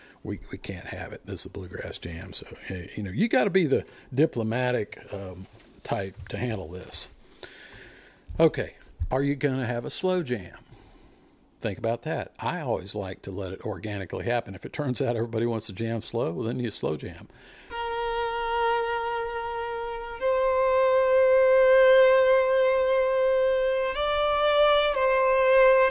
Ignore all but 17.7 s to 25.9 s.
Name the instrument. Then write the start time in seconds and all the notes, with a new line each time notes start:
violin
17.70 A#4
20.19 C5
23.94 D5
24.95 C5